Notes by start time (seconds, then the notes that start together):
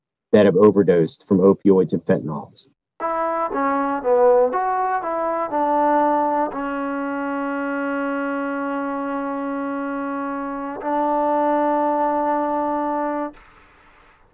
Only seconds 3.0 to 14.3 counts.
3.00 E4
3.52 C#4
4.02 B3
4.51 F#4
5.02 E4
5.50 D4
6.52 C#4
10.81 D4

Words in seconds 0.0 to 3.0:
that have overdosed from opioids and fentanyls.